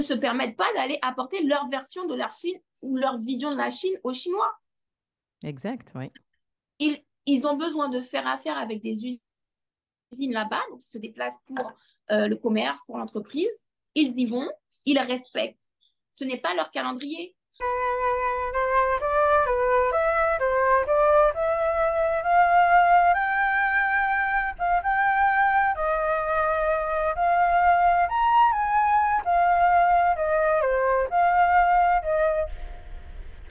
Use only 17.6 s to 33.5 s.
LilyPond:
\new Staff \with { instrumentName = "flute" } { \time 4/4 \tempo 4 = 129 b'2 c''4 d''4 | b'4 e''4 c''4 d''4 | e''2 f''2 | g''2. f''8 g''8~ |
g''4. dis''2~ dis''8~ | dis''8 f''2 ais''4 gis''8~ | gis''4 f''2 dis''4 | c''4 f''2 dis''4 | }